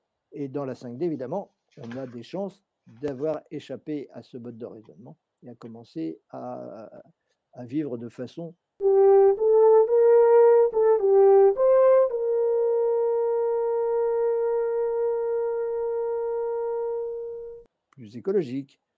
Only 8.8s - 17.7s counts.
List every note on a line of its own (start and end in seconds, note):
8.80 9.36 G4
9.37 9.87 A4
9.87 10.71 A#4
10.72 10.99 A4
10.99 11.54 G4
11.56 12.10 C5
12.10 17.65 A#4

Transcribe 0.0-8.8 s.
Et dans la 5D, évidemment, on a des chances d'avoir échappé à ce mode de raisonnement et à commencer à, vivre de façon